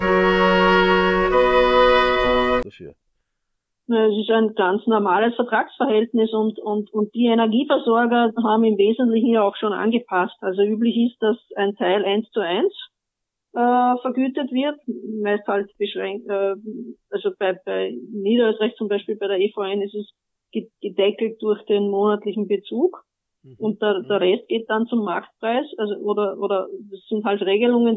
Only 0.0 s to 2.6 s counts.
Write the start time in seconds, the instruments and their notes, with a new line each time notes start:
0.00 bassoon F#3, clarinet F#4, oboe A#4, flute C#5
1.30 bassoon B3, oboe B4, flute D#5
2.21 bassoon B2